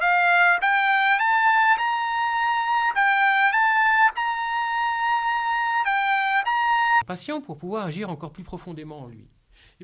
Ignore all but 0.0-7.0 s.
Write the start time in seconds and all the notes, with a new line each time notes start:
0.00 F5
0.61 G5
1.19 A5
1.77 A#5
2.95 G5
3.52 A5
4.15 A#5
5.85 G5
6.45 A#5